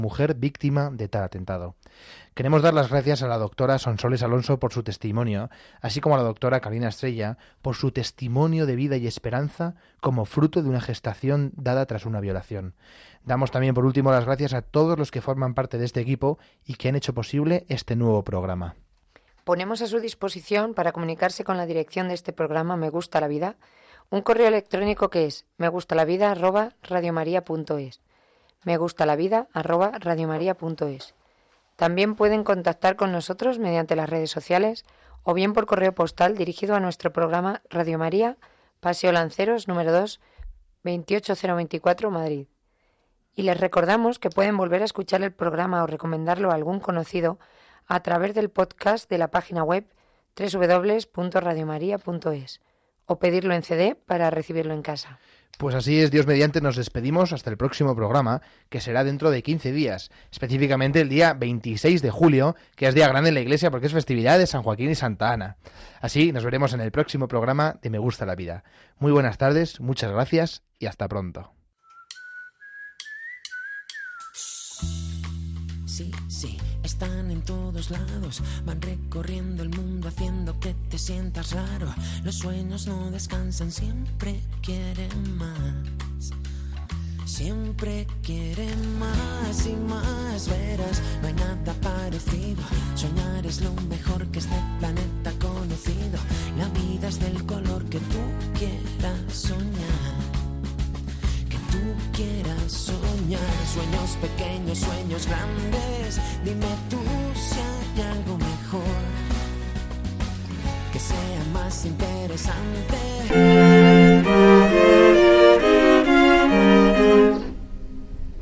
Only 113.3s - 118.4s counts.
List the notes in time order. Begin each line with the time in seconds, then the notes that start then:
113.30 F3 C4 A4 F5
114.23 G3 G4 A#4 D#5
114.69 A3 F4 C5
115.13 A#3 A#4 D5
115.59 C4 D#4 G#4 D#5
115.81 F#4
116.04 C#4 F4 F5
116.47 G3 A#4 D#5
116.93 G#3 C4 G#4